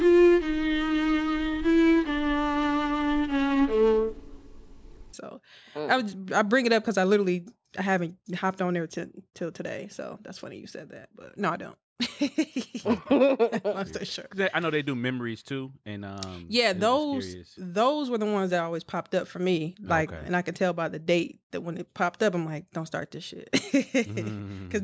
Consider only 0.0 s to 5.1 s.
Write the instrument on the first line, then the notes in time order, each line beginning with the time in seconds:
viola
0.00 F4
0.40 D#4
1.63 E4
2.05 D4
3.28 C#4
3.68 A3